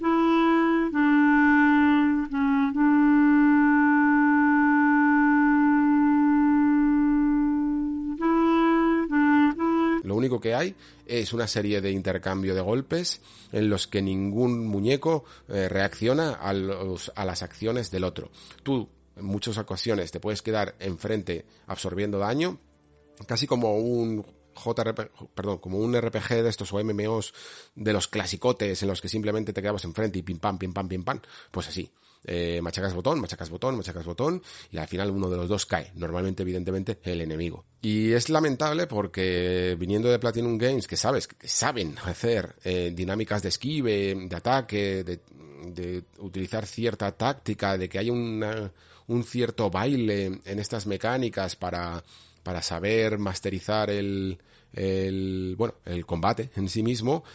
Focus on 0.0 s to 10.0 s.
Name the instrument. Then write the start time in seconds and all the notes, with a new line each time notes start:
clarinet
0.00 E4
0.90 D4
2.29 C#4
2.71 D4
8.18 E4
9.07 D4
9.55 E4